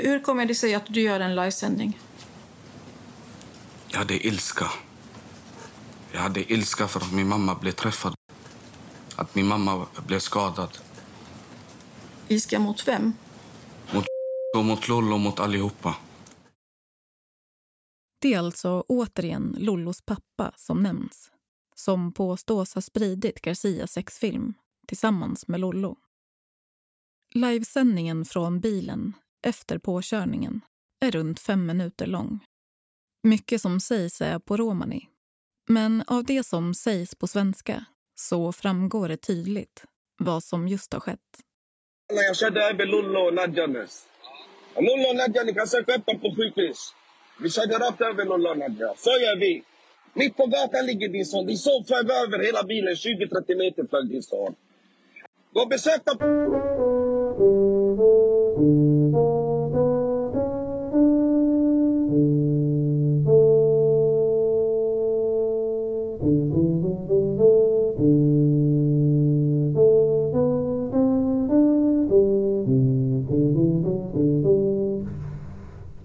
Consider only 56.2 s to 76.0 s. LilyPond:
\new Staff \with { instrumentName = "tuba" } { \time 4/4 \tempo 4 = 102 d'8 cis'8 b4 g4 a4 | d4 ais4 b4 cis'4 | d'2 d2 | a1~ |
a4 d8 e8 fis8 g8 a4 | d2. a4 | b4 c'4 d'4 g4 | c4 d8 e8 fis8 d8 g4 | }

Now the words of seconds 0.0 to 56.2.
hur kommer det sig att du gör en livesändning? Jag hade ilska. Jag hade ilska för att min mamma blev träffad. Att min mamma blev skadad. Ilska mot vem? Mot och mot Lollo och mot allihopa. Det är alltså återigen Lollos pappa som nämns, som påstås ha spridit Garcias sexfilm tillsammans med Lollo. Livesändningen från bilen efter påkörningen är runt fem minuter lång. Mycket som sägs är på romani, men av det som sägs på svenska så framgår det tydligt vad som just har skett. Jag körde över Lollo och Nadja nyss. Lollo och Nadja, ni kan söka upp dem på sjukhus. Vi körde rakt över Lollo och Nadja. Så gör vi. Mitt på gatan ligger din son. Din son flög över hela bilen. 20-30 meter flög din son. Gå och besök honom